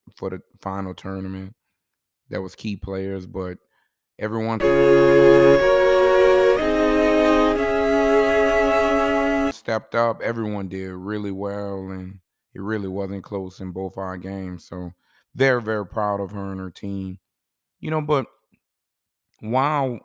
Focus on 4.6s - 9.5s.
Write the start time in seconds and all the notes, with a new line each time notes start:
4.60 C#3 F4 G#4 C#5
5.59 A#3 F#4 A#4
6.55 C4 D#4 G#4 D#5
7.55 C#4 E5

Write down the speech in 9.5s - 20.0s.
stepped up. Everyone did really well and it really wasn't close in both our games so they're very proud of her and her team. You know but while